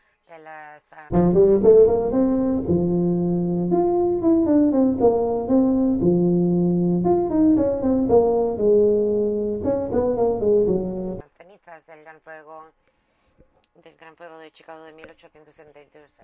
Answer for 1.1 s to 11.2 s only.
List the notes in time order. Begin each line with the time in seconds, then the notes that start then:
1.12 F3
1.34 G3
1.63 A3
1.87 A#3
2.11 C4
2.68 F3
3.71 F4
4.22 E4
4.46 D4
4.71 C4
5.00 A#3
5.48 C4
6.01 F3
7.04 F4
7.30 D#4
7.56 C#4
7.81 C4
8.09 A#3
8.57 G#3
9.63 C#4
9.92 B3
10.17 A#3
10.40 G#3
10.66 F#3